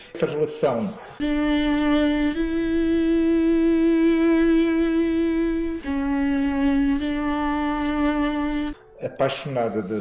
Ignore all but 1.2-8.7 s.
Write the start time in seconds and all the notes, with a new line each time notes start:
1.20 D4
2.35 E4
5.84 C#4
7.00 D4